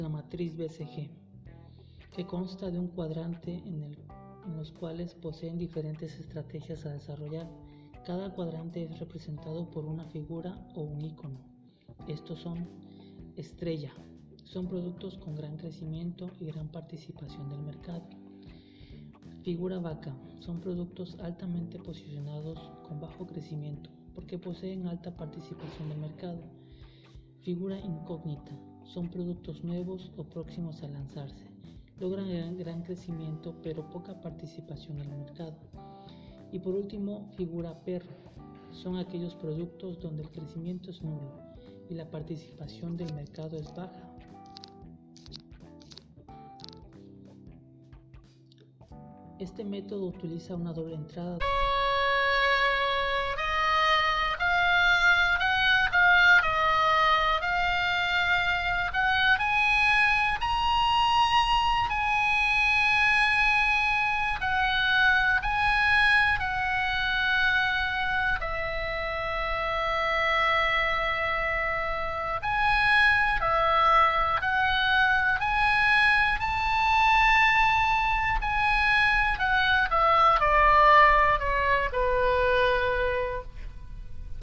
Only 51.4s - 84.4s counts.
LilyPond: \new Staff \with { instrumentName = "oboe" } { \time 4/4 \tempo 4 = 60 cis''2 dis''4 f''4 | fis''8 f''8 dis''4 f''4. fis''8 | gis''4 ais''4. gis''4.~ | gis''4 fis''4 gis''4 fis''4~ |
fis''4 e''2.~ | e''4 gis''4 e''4 fis''4 | gis''4 a''2 gis''4 | fis''8 e''8 d''4 cis''8 b'4. | }